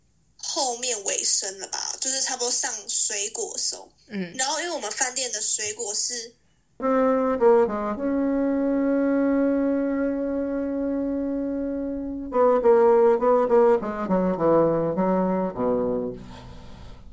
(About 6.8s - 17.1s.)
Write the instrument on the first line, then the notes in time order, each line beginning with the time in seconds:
bassoon
6.80 C4
7.39 A#3
7.67 G#3
7.95 C#4
12.31 B3
12.61 A#3
13.18 B3
13.48 A#3
13.81 G#3
14.08 F#3
14.36 E3
14.95 F#3
15.54 B2